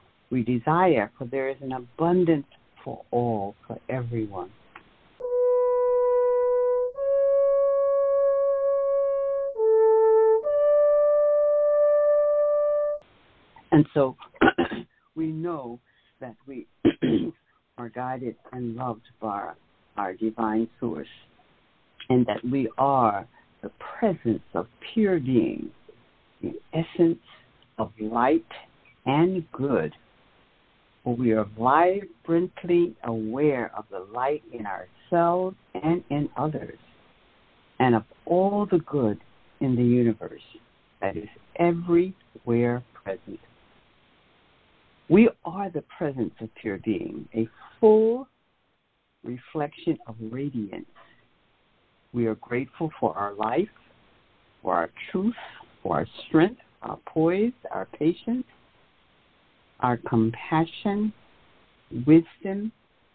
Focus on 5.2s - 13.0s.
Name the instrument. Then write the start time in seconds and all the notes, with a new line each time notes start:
horn
5.20 B4
6.94 C#5
9.55 A4
10.43 D5